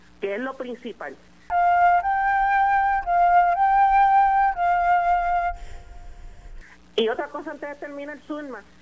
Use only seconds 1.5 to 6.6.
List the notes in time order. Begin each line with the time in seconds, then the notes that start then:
1.50 F5
2.02 G5
3.04 F5
3.54 G5
4.54 F5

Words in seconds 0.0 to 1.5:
que es lo principal.